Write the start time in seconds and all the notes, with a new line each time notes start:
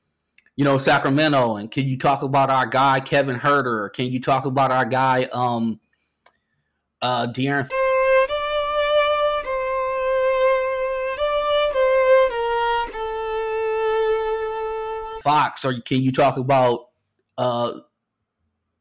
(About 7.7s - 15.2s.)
7.70 C5
8.28 D5
9.44 C5
11.17 D5
11.73 C5
12.29 A#4
12.92 A4